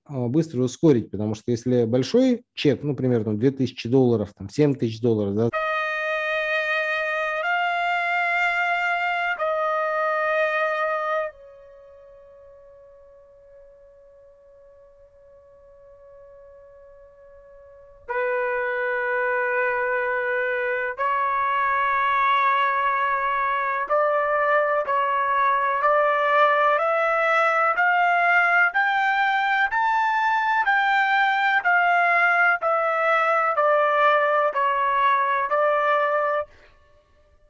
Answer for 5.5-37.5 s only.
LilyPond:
\new Staff \with { instrumentName = "trumpet" } { \time 4/4 \tempo 4 = 62 dis''2 f''2 | dis''2 cis''2~ | cis''1~ | cis''4 b'2. |
cis''2. d''4 | cis''4 d''4 e''4 f''4 | g''4 a''4 g''4 f''4 | e''4 d''4 cis''4 d''4 | }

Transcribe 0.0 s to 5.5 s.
а, быстро ускорить, потому что если большой чек, ну, примерно 2000 долларов, там, 7 тысяч долларов да,